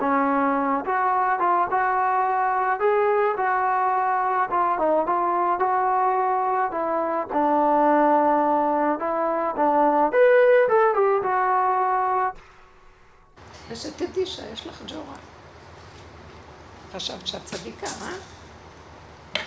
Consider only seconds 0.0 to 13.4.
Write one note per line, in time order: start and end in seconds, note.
0.00 0.84 C#4
0.85 1.39 F#4
1.39 1.67 F4
1.70 2.79 F#4
2.79 3.35 G#4
3.37 4.49 F#4
4.50 4.78 F4
4.78 5.06 D#4
5.06 5.59 F4
5.59 6.71 F#4
6.71 7.27 E4
7.33 8.99 D4
8.99 9.55 E4
9.56 10.12 D4
10.12 10.68 B4
10.68 10.94 A4
10.94 11.22 G4
11.22 12.34 F#4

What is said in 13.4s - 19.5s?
ושתדעי שיש לך ג'ורה. חשבת שאת צדיקה, אה?